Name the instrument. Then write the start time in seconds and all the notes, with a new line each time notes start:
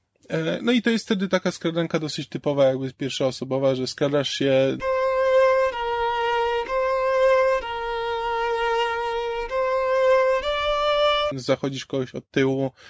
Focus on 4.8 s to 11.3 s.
violin
4.80 C5
5.72 A#4
6.67 C5
7.61 A#4
9.49 C5
10.42 D5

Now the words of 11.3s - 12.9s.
zachodzisz kogoś od tyłu,